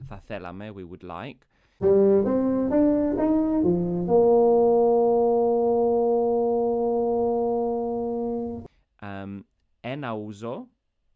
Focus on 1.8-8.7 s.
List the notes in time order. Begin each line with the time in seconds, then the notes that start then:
1.81 G3
2.24 C4
2.70 D4
3.17 D#4
3.63 F3
4.07 A#3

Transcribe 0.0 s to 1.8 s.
θα θέλαμε, we would like.